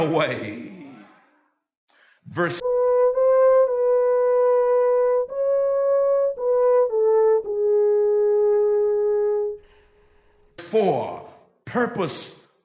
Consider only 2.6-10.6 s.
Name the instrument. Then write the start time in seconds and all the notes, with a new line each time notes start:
horn
2.60 B4
3.14 C5
3.67 B4
5.28 C#5
6.36 B4
6.89 A4
7.44 G#4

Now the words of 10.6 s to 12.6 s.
4 purpose